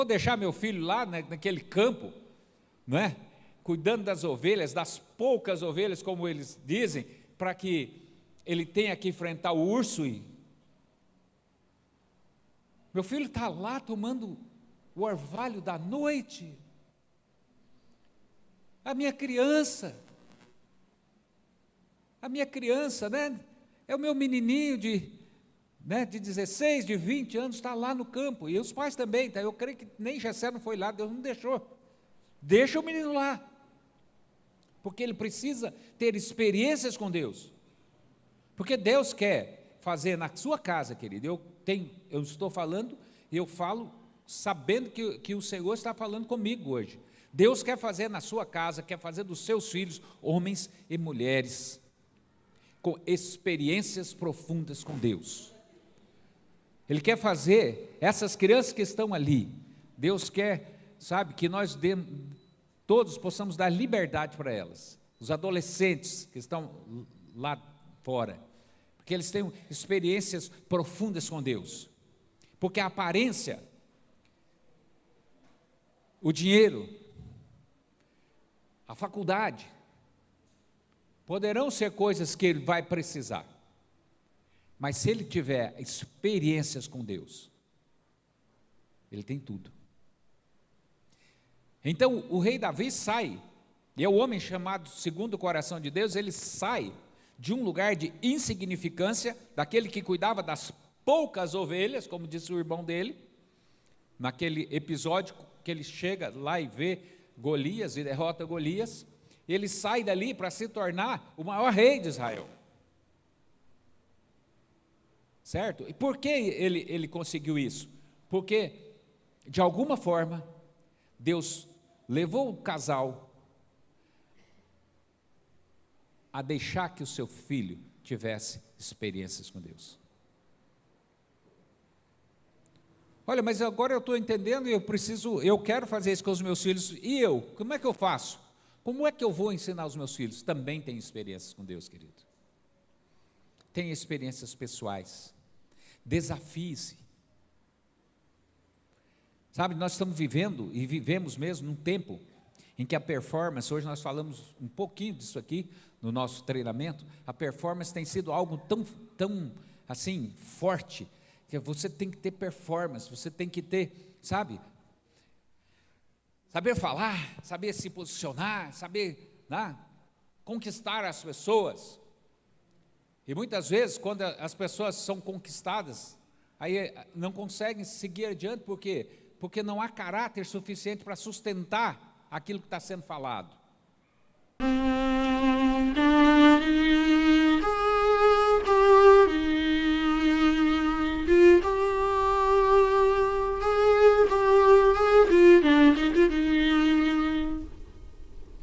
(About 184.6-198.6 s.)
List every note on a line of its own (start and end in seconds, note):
184.60 185.93 C4
185.96 186.60 D4
186.60 187.60 D#4
187.62 188.62 G#4
188.66 189.26 G4
189.26 191.26 D#4
191.27 191.60 F4
191.63 193.61 G4
193.61 194.27 G#4
194.29 194.95 G4
194.95 195.28 G#4
195.30 195.62 F4
195.62 195.95 D4
195.96 196.12 D#4
196.15 196.29 F4
196.29 197.63 D#4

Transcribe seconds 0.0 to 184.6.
deixar meu filho lá naquele campo, não é? Cuidando das ovelhas, das poucas ovelhas, como eles dizem, para que ele tenha que enfrentar o urso e. Meu filho está lá tomando o orvalho da noite. A minha criança a minha criança, né? É o meu menininho de, né, de 16, de 20 anos, está lá no campo. E os pais também, tá? Eu creio que nem Jessé não foi lá, Deus não deixou. Deixa o menino lá. Porque ele precisa ter experiências com Deus. Porque Deus quer fazer na sua casa, querido. Eu, tenho, eu estou falando, e eu falo sabendo que, que o Senhor está falando comigo hoje. Deus quer fazer na sua casa, quer fazer dos seus filhos, homens e mulheres com experiências profundas com Deus. Ele quer fazer essas crianças que estão ali. Deus quer, sabe, que nós demos, todos possamos dar liberdade para elas. Os adolescentes que estão lá fora, porque eles têm experiências profundas com Deus. Porque a aparência, o dinheiro, a faculdade, Poderão ser coisas que ele vai precisar. Mas se ele tiver experiências com Deus, ele tem tudo. Então o rei Davi sai, e é o homem chamado segundo o coração de Deus, ele sai de um lugar de insignificância, daquele que cuidava das poucas ovelhas, como disse o irmão dele, naquele episódio que ele chega lá e vê Golias e derrota Golias, ele sai dali para se tornar o maior rei de Israel. Certo? E por que ele, ele conseguiu isso? Porque, de alguma forma, Deus levou o casal a deixar que o seu filho tivesse experiências com Deus. Olha, mas agora eu estou entendendo e eu preciso, eu quero fazer isso com os meus filhos. E eu? Como é que eu faço? Como é que eu vou ensinar os meus filhos? Também tem experiências com Deus, querido. Tem experiências pessoais. Desafie-se. Sabe, nós estamos vivendo e vivemos mesmo num tempo em que a performance, hoje nós falamos um pouquinho disso aqui no nosso treinamento, a performance tem sido algo tão, tão assim, forte, que você tem que ter performance, você tem que ter, sabe, saber falar, saber se posicionar, saber né, conquistar as pessoas. E muitas vezes, quando as pessoas são conquistadas, aí eh, não conseguem seguir adiante, por quê? Porque não há caráter suficiente para sustentar aquilo que está sendo falado.